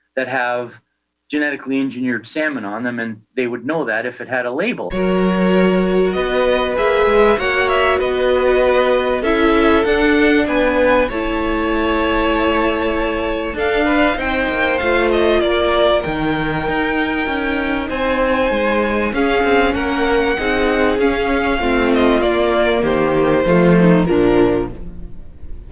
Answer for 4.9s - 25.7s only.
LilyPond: <<
  \new Staff \with { instrumentName = "violin" } { \time 4/4 \tempo 4 = 97 cis''2 dis''4 e''4 | fis''8 e''8 dis''2 e''4 | fis''4 gis''4 a''2~ | a''2 f''4 g''4 |
f''8 dis''8 d''4 g''2~ | g''4 gis''2 f''4 | fis''2 f''4. dis''8 | d''4 c''2 ais'4 | }
  \new Staff \with { instrumentName = "violin" } { \time 4/4 ais'2 b'2 | cis''4 b'2 a'4~ | a'4 b'4 cis''2~ | cis''2 a'8 b'8 c''4~ |
c''4 ais'2.~ | ais'4 c''2 gis'4 | ais'4 gis'2 f'4~ | f'4 g'4 f'8 dis'8 d'4 | }
  \new Staff \with { instrumentName = "viola" } { \time 4/4 fis'2. gis'4 | fis'2. e'4 | d'2 e'2~ | e'2 d'4 dis'4 |
f'2 dis'2~ | dis'2. cis'4~ | cis'4 dis'4 cis'4 c'4 | ais2 a4 f4 | }
  \new Staff \with { instrumentName = "cello" } { \time 4/4 fis2 b4 ais8 gis8 | ais4 b2 cis'4 | d'4 b4 a2~ | a2 d'4 c'8 ais8 |
a4 ais4 dis4 dis'4 | cis'4 c'4 gis4 cis'8 c'8 | ais4 c'4 cis'4 a4 | ais4 dis4 f4 ais,4 | }
>>